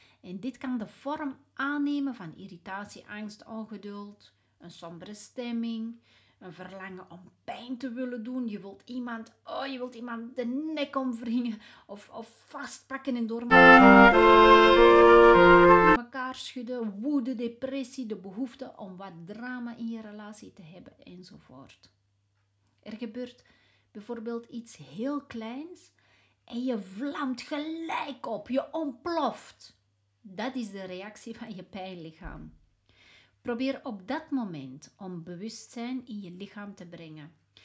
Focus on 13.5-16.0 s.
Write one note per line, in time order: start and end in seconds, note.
13.50 13.79 F3
13.50 14.10 C4
13.50 13.81 A4
13.50 14.14 F5
13.79 14.10 G3
13.79 14.12 A#4
14.10 14.73 A3
14.10 15.80 F4
14.10 15.04 C5
14.10 14.75 C5
14.75 15.34 A#3
14.75 15.33 D5
15.06 15.67 A#4
15.33 15.96 F3
15.33 15.95 C5
15.67 15.96 A4
15.81 15.96 D#4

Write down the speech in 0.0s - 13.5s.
En dit kan de vorm aannemen van irritatie, angst, ongeduld, een sombere stemming, een verlangen om pijn te willen doen. Je wilt iemand, oh, je wilt iemand de nek omwringen of, of vastpakken en door